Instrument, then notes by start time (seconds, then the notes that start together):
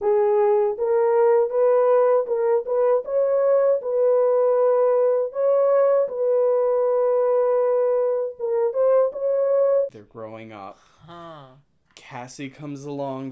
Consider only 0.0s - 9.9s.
horn
0.01 G#4
0.78 A#4
1.49 B4
2.26 A#4
2.65 B4
3.04 C#5
3.81 B4
5.32 C#5
6.08 B4
8.39 A#4
8.73 C5
9.12 C#5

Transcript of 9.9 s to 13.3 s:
They're growing up. Huh. Cassie comes along.